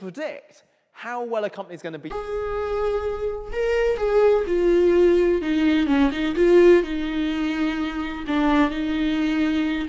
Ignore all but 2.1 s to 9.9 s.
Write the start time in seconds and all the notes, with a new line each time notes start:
2.10 G#4
3.52 A#4
3.97 G#4
4.46 F4
5.41 D#4
5.86 C#4
6.11 D#4
6.35 F4
6.83 D#4
8.27 D4
8.70 D#4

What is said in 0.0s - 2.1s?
predict how well a company is going to be